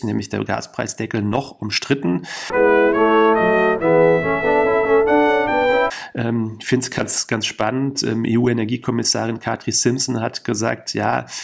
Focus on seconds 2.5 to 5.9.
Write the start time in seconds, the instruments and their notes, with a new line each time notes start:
2.50 tuba G#3, trombone B3, horn E4, trumpet B4
2.92 tuba A3, trombone A3, trumpet C#5
3.34 tuba F#3, horn F#4, trumpet D#5
3.79 tuba E3, trombone B3, horn G#4, trumpet E5
4.21 tuba A3, trombone C#4, horn A4
4.42 tuba B3, trombone D4
4.63 tuba C#4, trombone E4
4.83 tuba A3, trombone C#4
5.04 trombone D4, tuba D4, trumpet F#5
5.26 tuba C#4
5.47 tuba B3, horn B4, trumpet G5
5.69 tuba C#4, trombone E4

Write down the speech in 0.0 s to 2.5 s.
nämlich der Gaspreisdeckel noch umstritten.